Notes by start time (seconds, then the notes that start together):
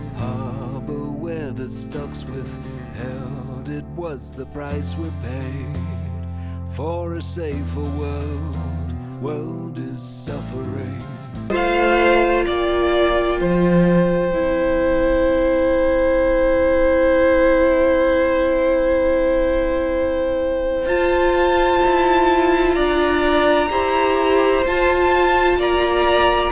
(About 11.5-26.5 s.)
11.50 A3 F4 C5 F5
12.45 A#3 D5 G5
13.40 F3 C5
14.32 C4 E4
20.86 F4 A5
21.84 E4
22.74 D4 D5 A#5
23.70 E4 G4 C5
24.65 F4 A5
25.56 A#3 D5 A#5